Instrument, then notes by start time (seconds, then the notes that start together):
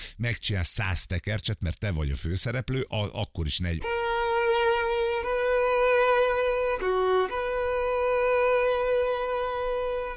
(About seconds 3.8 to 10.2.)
violin
3.82 A#4
5.23 B4
6.81 F#4
7.29 B4